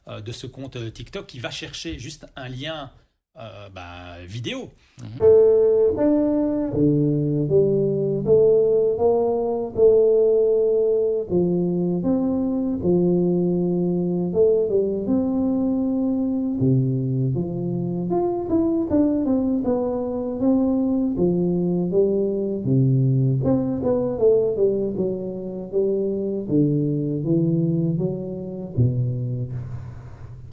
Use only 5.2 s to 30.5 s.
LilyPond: \new Staff \with { instrumentName = "tuba" } { \time 4/4 \tempo 4 = 79 a4 d'4 d4 g4 | a4 ais4 a2 | f4 c'4 f2 | a8 g8 c'2 c4 |
f4 f'8 e'8 d'8 c'8 b4 | c'4 f4 g4 c4 | c'8 b8 a8 g8 fis4 g4 | d4 e4 fis4 b,4 | }